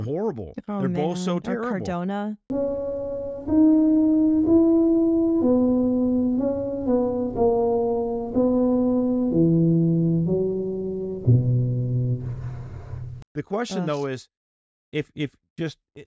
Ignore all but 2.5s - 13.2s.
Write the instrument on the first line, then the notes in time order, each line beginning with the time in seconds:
tuba
2.50 C#4
3.48 D#4
4.46 E4
5.41 B3
6.38 C#4
6.86 B3
7.36 A#3
8.34 B3
9.31 E3
10.26 F#3
11.26 B2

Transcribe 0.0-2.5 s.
horrible. Oh, they're both so man. Or terrible. Cardona.